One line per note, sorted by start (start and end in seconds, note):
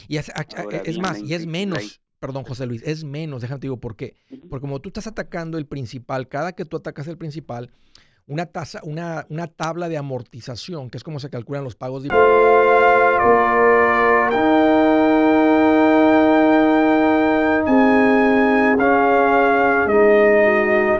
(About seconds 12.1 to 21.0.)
12.10 13.22 A3
12.10 14.32 F4
12.10 13.21 C5
12.10 13.18 F5
13.18 14.34 A#3
13.18 17.65 A#4
13.18 14.29 D5
14.30 18.77 D#4
14.30 17.67 D#4
14.30 17.63 G5
17.65 18.77 C4
17.65 20.43 G#4
17.65 18.76 G#5
18.77 19.85 C#4
18.77 19.90 C#4
18.77 19.88 F5
19.85 20.96 G#3
19.85 21.00 D#4
19.85 20.99 D#5
20.43 20.99 F#4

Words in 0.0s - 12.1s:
Y es, es más, y es menos. Perdón, José Luis, es menos, déjame te digo por qué. Porque como tú estás atacando el principal, cada que tú atacas el principal, una, tasa, una, una, tabla de amortización, que es como se calculan los pagos de